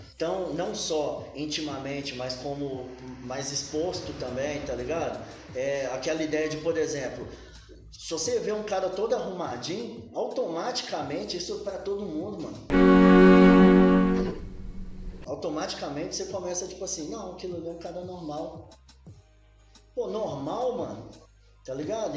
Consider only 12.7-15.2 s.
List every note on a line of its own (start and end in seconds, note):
12.70 14.24 F#3
12.70 14.24 A#3
12.70 14.22 C#4
12.70 14.24 F#4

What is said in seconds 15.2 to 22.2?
Automaticamente você começa, tipo assim, não, aquilo ali é um cara normal. Pô, normal, mano. Tá ligado?